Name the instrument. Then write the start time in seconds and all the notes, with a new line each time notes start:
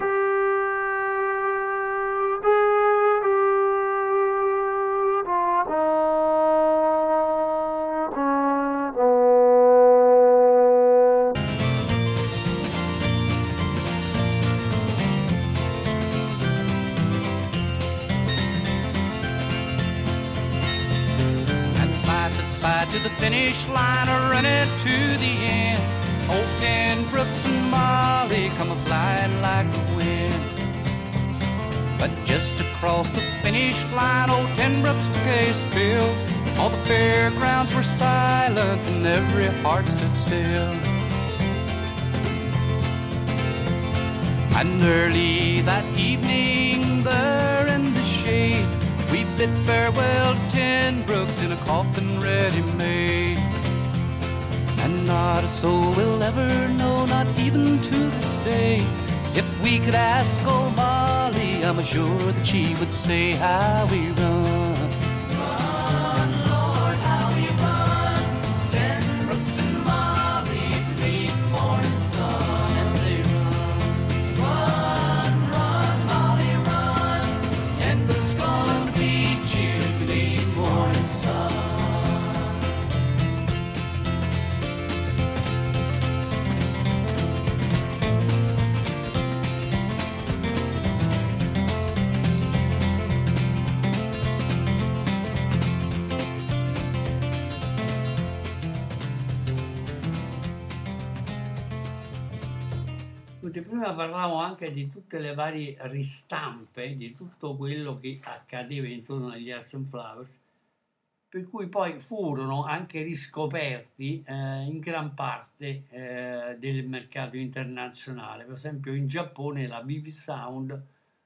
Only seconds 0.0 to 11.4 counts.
trombone
0.00 G4
2.43 G#4
3.21 G4
5.25 F4
5.68 D#4
8.14 C#4
8.92 B3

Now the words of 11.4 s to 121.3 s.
to the finish line, or running to the end. Old Ten Brooks and Molly come a flying like the wind. But just across the finish line, old Ten Brooks took a spill. All the fairgrounds were silent and every heart stood still. And early that evening, there bid farewell Ten Brooks in a coffin ready made. And not a soul will ever know, not even to this day. If we could ask old Molly, I'm sure that she would say how we run. Prima parlavamo anche di tutte le varie ristampe di tutto quello che accadeva intorno agli Arts and Flowers, per cui poi furono anche riscoperti eh, in gran parte eh, del mercato internazionale. Per esempio in Giappone la Vivi Sound